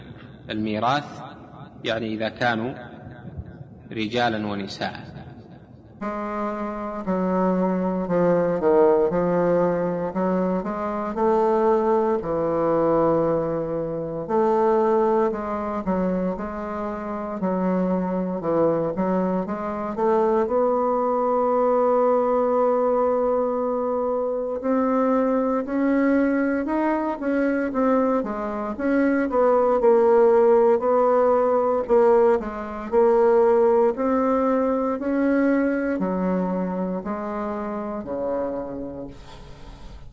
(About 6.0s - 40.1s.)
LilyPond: \new Staff \with { instrumentName = "bassoon" } { \time 4/4 \tempo 4 = 58 gis4 fis4 f8 dis8 f4 | fis8 gis8 a4 e2 | a4 gis8 fis8 gis4 fis4 | e8 fis8 gis8 a8 b2~ |
b2 c'4 cis'4 | dis'8 cis'8 c'8 gis8 cis'8 b8 ais4 | b4 ais8 gis8 ais4 c'4 | cis'4 fis4 gis4 cis4 | }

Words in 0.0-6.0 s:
الميراث يعني إذا كانوا رجالا ونساء.